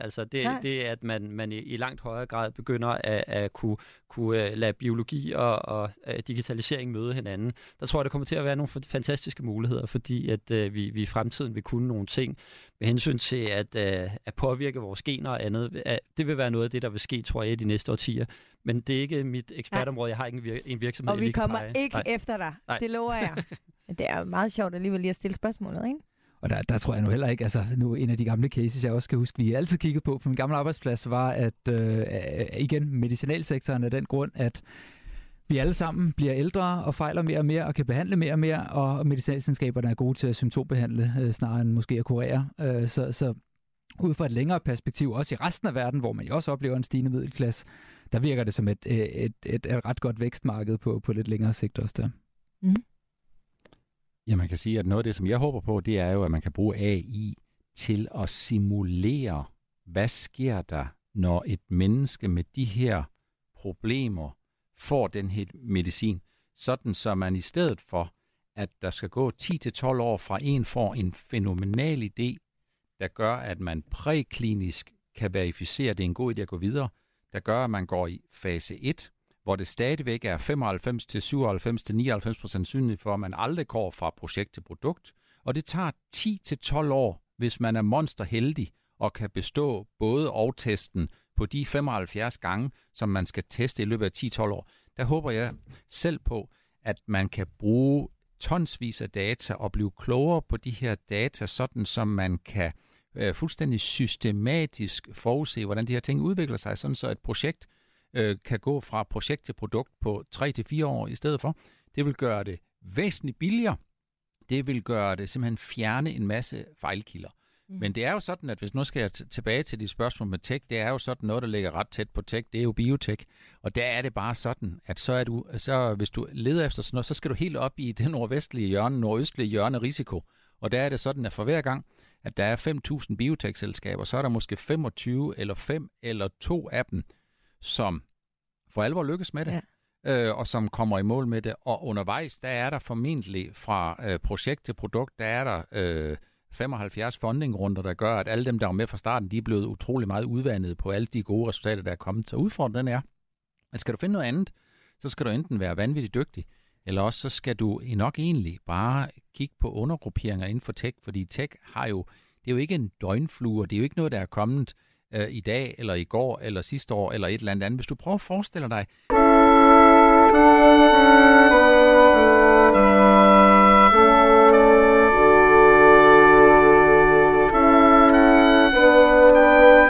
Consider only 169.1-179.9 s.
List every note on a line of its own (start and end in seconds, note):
169.10 170.30 C#4
169.10 170.33 E4
169.10 171.50 A4
169.10 170.33 E5
170.31 170.90 D4
170.31 173.93 D4
170.31 172.73 F#5
170.90 171.50 C#4
171.50 172.10 B3
171.50 173.89 B4
172.13 172.73 A3
172.73 173.91 G3
172.73 174.52 E5
173.91 175.11 A3
173.91 175.11 C#4
173.91 178.71 A4
174.52 177.52 D5
175.11 177.52 D3
175.11 177.50 F#4
177.50 178.72 C#4
177.50 178.71 E4
177.50 178.13 E5
178.13 179.32 F#5
178.71 179.89 B3
178.71 179.89 D4
178.71 179.89 B4
179.34 179.89 G5